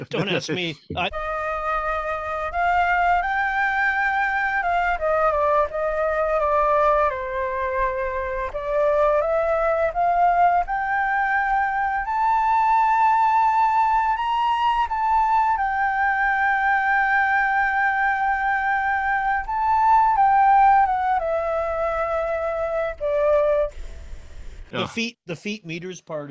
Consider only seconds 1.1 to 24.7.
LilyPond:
\new Staff \with { instrumentName = "flute" } { \time 4/4 \tempo 4 = 85 dis''2 f''4 g''4~ | g''4 f''8 dis''8 d''8 dis''4 d''8~ | d''8 c''2 d''4 e''8~ | e''8 f''4 g''2 a''8~ |
a''2~ a''8 ais''4 a''8~ | a''8 g''2.~ g''8~ | g''2 a''4 g''4 | fis''8 e''2~ e''8 d''4 | }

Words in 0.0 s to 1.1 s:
Don't ask me. I,